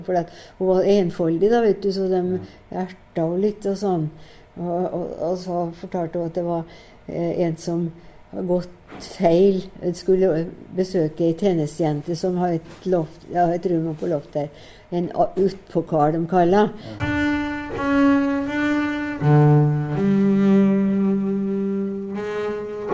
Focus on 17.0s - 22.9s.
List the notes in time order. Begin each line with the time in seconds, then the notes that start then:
17.00 D4
17.76 C#4
18.46 D4
19.21 D3
19.95 G3
22.15 G#3